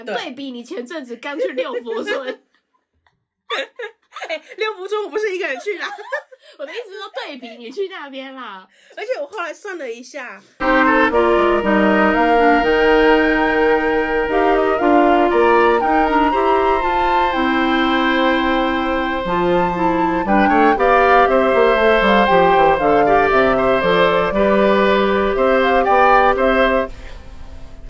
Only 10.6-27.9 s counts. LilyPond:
<<
  \new Staff \with { instrumentName = "flute" } { \time 4/4 \tempo 4 = 118 c''4 d''4 dis''4 f''4 | g''2.~ g''16 f''8 dis''16~ | dis''16 f''4 ais''4 g''8 ais''4~ ais''16~ | ais''16 a''4 g''2~ g''8.~ |
g''4 a''2 g''4 | f''4 e''4. f''8 g''4 | f''4 e''4 d''2~ | d''4 e''8 f''8 g''4 e''4 | }
  \new Staff \with { instrumentName = "oboe" } { \time 4/4 g'8 a'8 ais'2.~ | ais'1~ | ais'4~ ais'16 d''4 ais'4 c''8.~ | c''1~ |
c''2. b'8 cis''8 | d''4 c''2.~ | c''8 d''4 c''4. b'4~ | b'4 c''4 d''4 c''4 | }
  \new Staff \with { instrumentName = "clarinet" } { \time 4/4 dis'4 f'4 dis'4. d'8 | dis'2.~ dis'16 g'8.~ | g'16 f'2 dis'8 d'8 g'8.~ | g'16 f'4 e'2~ e'8.~ |
e'4 f'4 e'4 d'4 | g'2 a'4 g'4 | a'8 g'4. a'4 g'4~ | g'1 | }
  \new Staff \with { instrumentName = "bassoon" } { \time 4/4 c'4 ais8 gis8 g4 ais4 | dis2.~ dis16 dis'8.~ | dis'16 d'4 ais4 dis'4 e'8.~ | e'16 f'4 c'2~ c'8.~ |
c'4 f2 g8 a8 | b4 c'8 ais8 a8 g8 f8 e8 | d4 c4 f4 g4~ | g4 c'4 b4 c'4 | }
>>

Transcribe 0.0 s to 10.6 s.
对比你前阵子刚去六福村，哎，六福村我不是一个人去啦，我的意思是说对比你去那边啦。而且我后来算了一下，